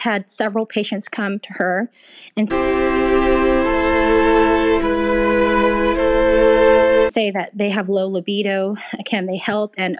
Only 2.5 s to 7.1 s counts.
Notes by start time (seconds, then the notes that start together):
2.50 C4 E4 G4 C5
3.64 A3 A4
4.81 G#3 B4
5.95 A3 A4 C5